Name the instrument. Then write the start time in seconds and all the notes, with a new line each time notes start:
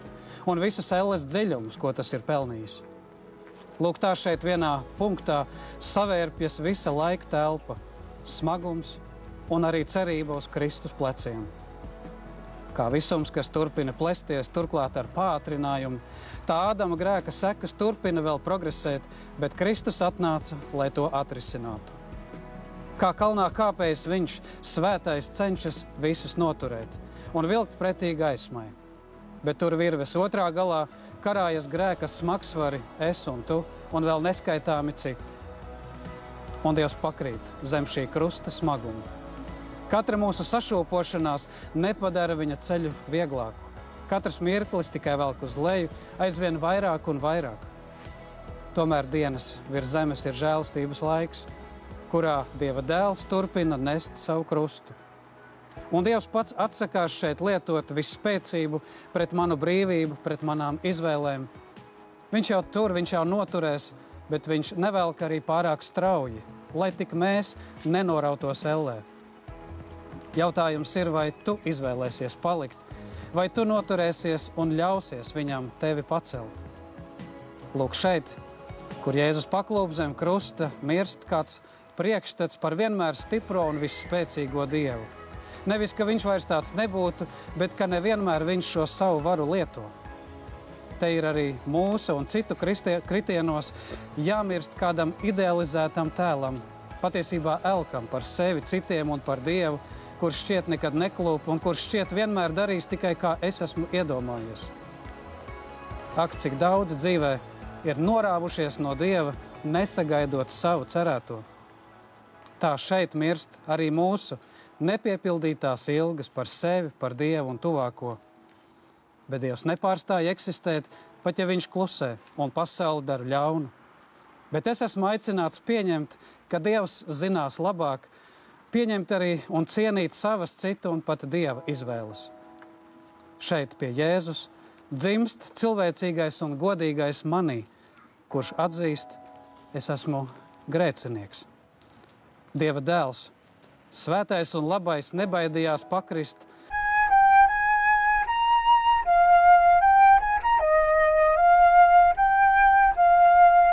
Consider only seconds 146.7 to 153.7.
flute
146.70 G#5
147.09 G5
147.47 G#5
148.26 A#5
149.04 F5
149.80 G5
150.20 G#5
150.42 A#5
150.59 D#5
151.36 F5
152.16 G5
152.96 F5